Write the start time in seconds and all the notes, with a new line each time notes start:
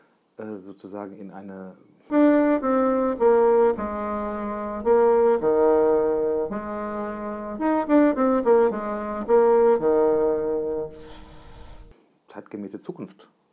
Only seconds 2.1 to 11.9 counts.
2.10 D4
2.61 C4
3.19 A#3
3.77 G#3
4.84 A#3
5.40 D#3
6.49 G#3
7.58 D#4
7.87 D4
8.15 C4
8.44 A#3
8.70 G#3
9.27 A#3
9.78 D#3